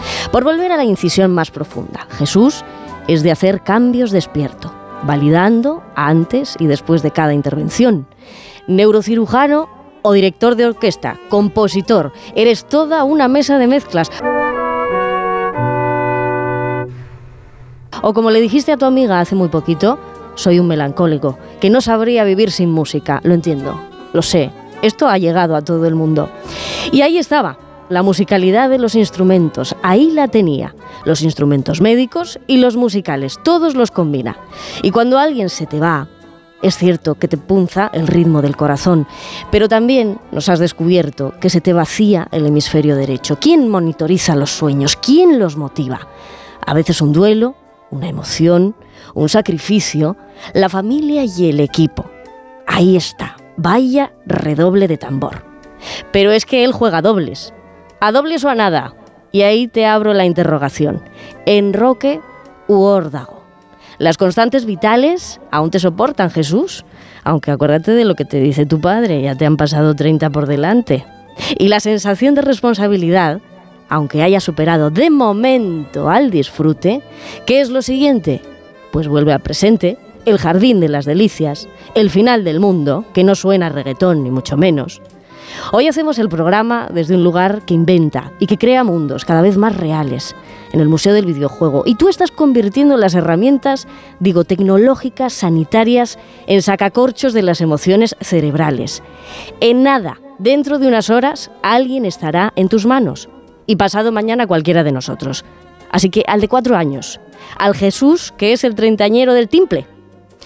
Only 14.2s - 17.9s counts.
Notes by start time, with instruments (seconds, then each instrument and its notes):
14.20 tuba B3, trombone D4, horn B4, trumpet D5
14.52 trombone E4, trumpet C#5
14.89 tuba F#3, trombone F#4
15.20 horn A#4
15.53 tuba B2, trombone D4, horn F#4, trumpet B4